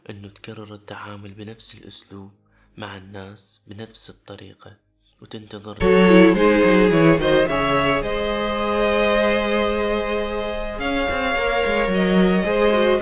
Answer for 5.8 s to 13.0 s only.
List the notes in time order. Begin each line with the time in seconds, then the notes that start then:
5.80 F#3 F#4 A4 C#5
6.09 E4
6.33 G#3 D#4 G#4 C5
6.64 F#3
6.90 E3 E4 C#5
7.17 D#3 F#4 C5 D#5
7.47 C#3 G#4 C#5 E5
8.02 G#3 C5 D#5
10.78 C#4 C#5 F5
11.10 C4
11.35 A#3 A#4
11.65 G#3
11.87 F#3
11.94 D#5
12.44 G#3 G#4 C5
12.73 F#4